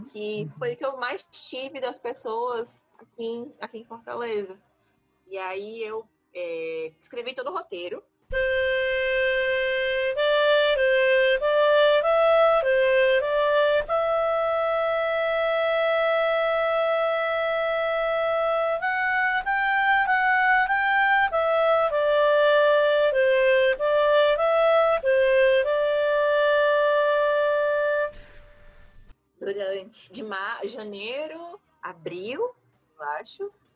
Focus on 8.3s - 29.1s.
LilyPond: \new Staff \with { instrumentName = "clarinet" } { \time 4/4 \tempo 4 = 97 c''2. d''4 | c''4 d''4 e''4 c''4 | d''4 e''2.~ | e''1~ |
e''4 fis''4 g''4 fis''4 | g''4 e''4 d''2 | c''4 d''4 e''4 c''4 | d''1 | }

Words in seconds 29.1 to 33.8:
durante de mar, janeiro, abril, eu acho.